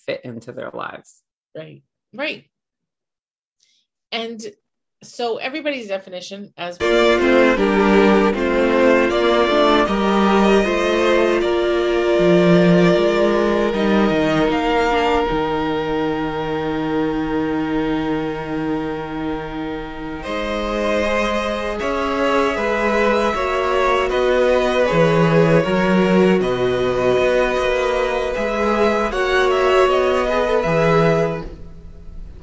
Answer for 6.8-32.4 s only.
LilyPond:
<<
  \new Staff \with { instrumentName = "violin" } { \time 4/4 \tempo 4 = 78 d''8 c''8 ais'4 c''4 d''4 | dis''2 d''2~ | d''4 dis''4 f''4 g''4~ | g''1~ |
g''4. dis''2 e''8~ | e''2~ e''8 dis''4 cis''8~ | cis''4. dis''2~ dis''8 | e''4 fis''8 e''8 dis''4 e''4 | }
  \new Staff \with { instrumentName = "violin" } { \time 4/4 f'4 g'4 f'2 | ais'4 c''4 ais'2~ | ais'1~ | ais'1~ |
ais'4. c''2 cis''8~ | cis''8 b'4 cis''4 b'4.~ | b'8 ais'4 b'2~ b'8~ | b'4 cis''4. b'4. | }
  \new Staff \with { instrumentName = "viola" } { \time 4/4 ais8 c'8 d'4 c'4 ais8 d'8 | g'4 f'2.~ | f'4 dis'4. d'8 dis'4~ | dis'1~ |
dis'2~ dis'8 gis'4.~ | gis'4. fis'2 gis'8~ | gis'8 fis'2.~ fis'8 | gis'4 fis'4. gis'16 a'16 gis'4 | }
  \new Staff \with { instrumentName = "cello" } { \time 4/4 ais8 a8 g4 a4 ais8 a8 | g4 a4 ais4 f4 | gis4 g8 dis8 ais4 dis4~ | dis1~ |
dis4. gis2 cis'8~ | cis'8 gis4 ais4 b4 e8~ | e8 fis4 b,4 b8 ais4 | gis4 ais4 b4 e4 | }
>>